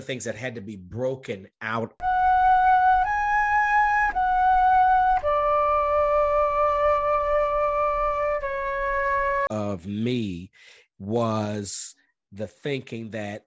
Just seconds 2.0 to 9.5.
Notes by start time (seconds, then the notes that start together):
2.00 F#5
3.04 G#5
4.13 F#5
5.22 D5
8.41 C#5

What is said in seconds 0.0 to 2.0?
things that had to be broken out